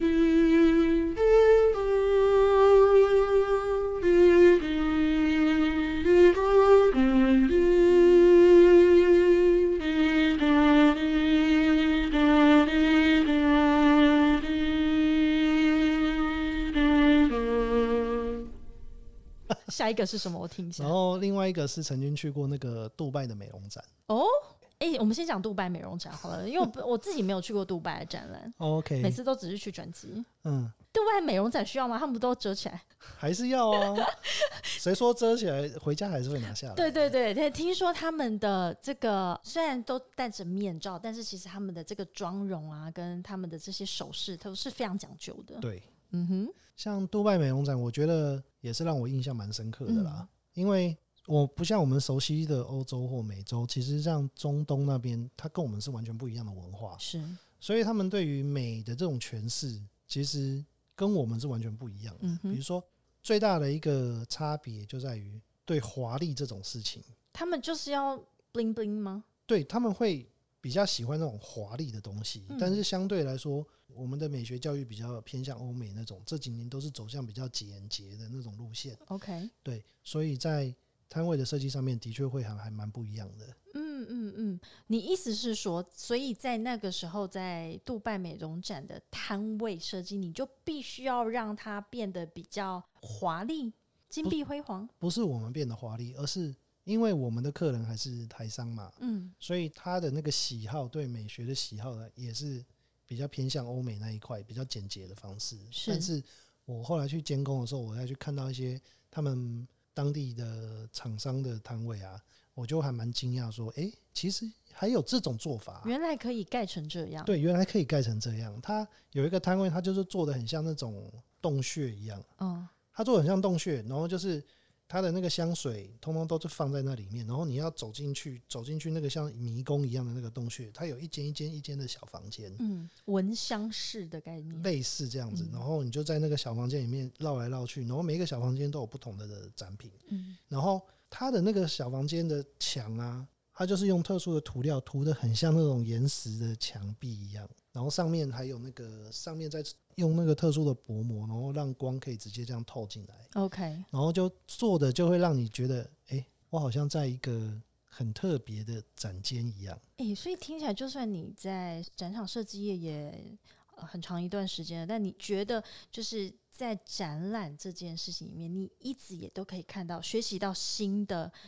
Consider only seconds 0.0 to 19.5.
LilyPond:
\new Staff \with { instrumentName = "viola" } { \time 4/4 \tempo 4 = 104 e'2 a'4 g'4~ | g'2. f'4 | dis'2~ dis'8 f'8 g'4 | c'4 f'2.~ |
f'4 dis'4 d'4 dis'4~ | dis'4 d'4 dis'4 d'4~ | d'4 dis'2.~ | dis'4 d'4 ais2 | }